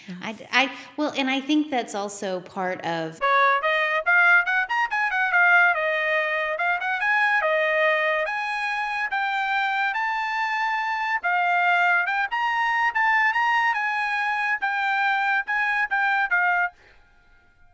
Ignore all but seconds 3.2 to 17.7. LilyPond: \new Staff \with { instrumentName = "trumpet" } { \time 4/4 \tempo 4 = 142 cis''4 dis''4 f''4 fis''8 ais''8 | gis''8 fis''8 f''4 dis''2 | f''8 fis''8 gis''4 dis''2 | gis''2 g''2 |
a''2. f''4~ | f''4 g''8 ais''4. a''4 | ais''4 gis''2 g''4~ | g''4 gis''4 g''4 f''4 | }